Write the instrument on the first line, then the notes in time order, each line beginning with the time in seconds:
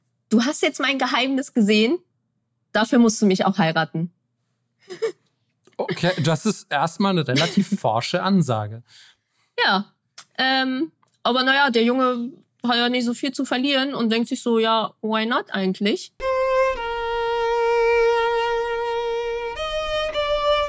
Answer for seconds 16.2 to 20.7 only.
violin
16.20 C5
16.75 A#4
19.55 D#5
20.13 D5